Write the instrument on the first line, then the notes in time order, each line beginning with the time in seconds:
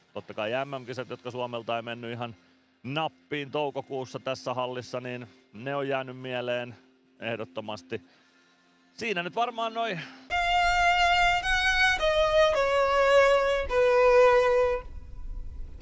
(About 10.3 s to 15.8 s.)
violin
10.30 F5
11.42 F#5
11.99 D#5
12.54 C#5
13.69 B4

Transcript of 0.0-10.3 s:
Totta kai MM-kisat, jotka Suomelta ei mennyt ihan nappiin toukokuussa tässä hallissa, niin ne on jäänyt mieleen ehdottomasti. Siinä nyt varmaan noin